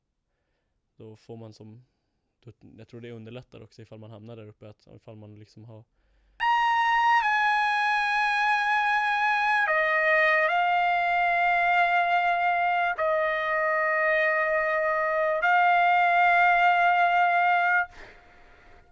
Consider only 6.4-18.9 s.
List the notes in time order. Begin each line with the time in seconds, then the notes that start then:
6.40 A#5
7.22 G#5
9.67 D#5
10.48 F5
12.97 D#5
15.41 F5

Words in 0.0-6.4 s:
Då får man som, då, jag tror det underlättar också ifall man hamnar där uppe, att ifall man liksom har